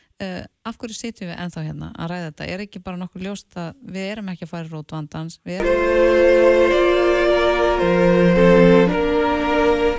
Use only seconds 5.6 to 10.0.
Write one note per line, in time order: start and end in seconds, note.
5.60 6.72 A3
5.60 8.33 F4
5.60 6.69 C5
5.60 7.28 C5
6.69 7.81 A#3
6.69 7.78 D5
7.28 8.35 A#4
7.78 8.90 F3
7.78 8.87 C5
8.33 8.86 C4
8.33 8.89 A4
8.86 9.95 D4
8.86 9.96 A#4
8.86 9.98 A#4
8.92 9.98 A#3